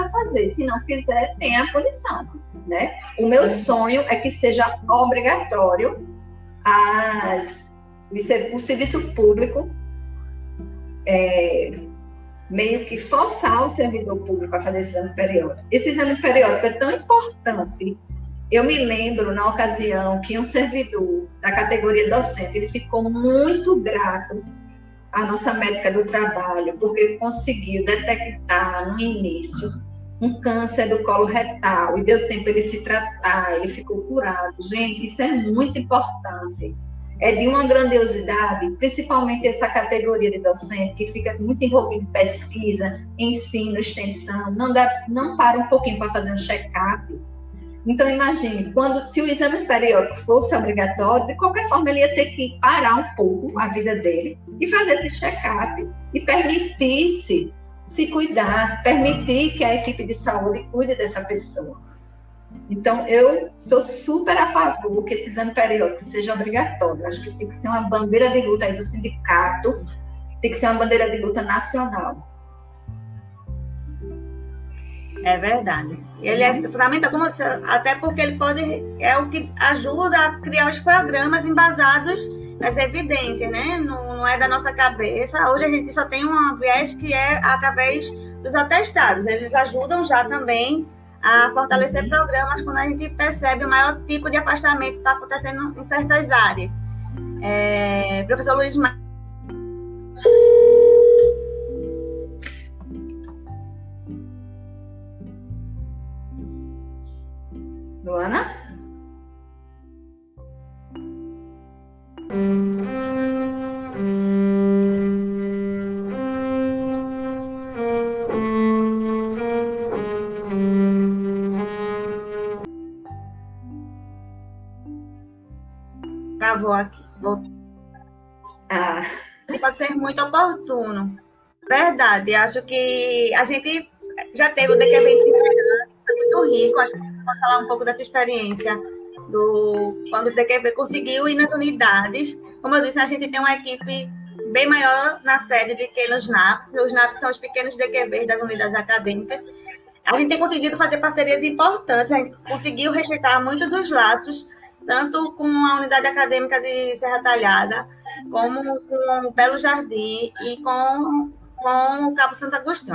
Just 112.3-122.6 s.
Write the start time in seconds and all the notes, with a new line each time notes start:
112.30 G3
112.85 C4
113.94 G3
116.11 C4
117.75 A#3
118.32 A3
119.36 A#3
119.95 G#3
120.49 G3
121.57 G#3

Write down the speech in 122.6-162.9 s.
Travou aqui. Vou... Ah. Pode ser muito oportuno. Verdade. Acho que a gente já teve o DQB foi muito rico. Acho que a gente pode falar um pouco dessa experiência do quando o DQB conseguiu ir nas unidades. Como eu disse, a gente tem uma equipe bem maior na sede do que nos NAPs. Os NAPs são os pequenos DQBs das unidades acadêmicas. A gente tem conseguido fazer parcerias importantes, a gente conseguiu rejeitar muitos dos laços, tanto com a unidade acadêmica de Serra Talhada, como com o Belo Jardim e com, com o Cabo Santo Agostinho.